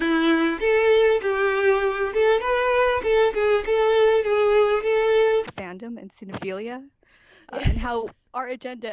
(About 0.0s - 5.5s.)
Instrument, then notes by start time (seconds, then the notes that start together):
violin
0.00 E4
0.60 A4
1.22 G4
2.13 A4
2.40 B4
3.03 A4
3.34 G#4
3.66 A4
4.23 G#4
4.83 A4